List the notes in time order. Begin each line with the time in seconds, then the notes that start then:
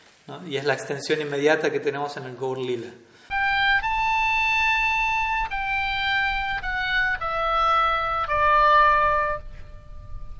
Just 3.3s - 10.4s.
3.30 G5
3.82 A5
5.50 G5
6.62 F#5
7.20 E5
8.27 D5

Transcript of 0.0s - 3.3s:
Y es la extensión inmediata que tenemos en el Gaur Lila.